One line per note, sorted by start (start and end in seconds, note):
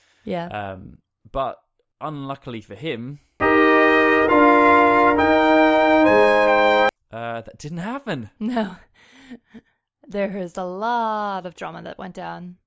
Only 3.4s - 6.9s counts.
3.40 4.25 D#4
3.40 4.27 G4
3.40 6.02 A#4
3.40 4.28 D#5
4.28 5.18 D4
4.28 5.15 F4
4.28 5.16 F5
5.15 6.89 D#4
5.15 6.07 D#4
5.15 6.05 G5
6.02 6.89 G#3
6.02 6.89 C5
6.02 6.47 G#5
6.47 6.89 G5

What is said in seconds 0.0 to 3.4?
Yeah. Um, but unluckily for him,